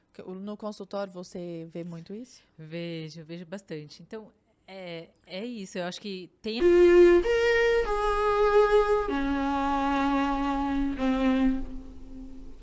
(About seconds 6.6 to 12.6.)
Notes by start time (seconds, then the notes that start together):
6.60 F4
7.24 A#4
7.85 G#4
9.09 C#4
10.97 C4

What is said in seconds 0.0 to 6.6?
No consultório você vê muito isso? Vejo, vejo bastante. Então, é, é isso. Eu acho que tem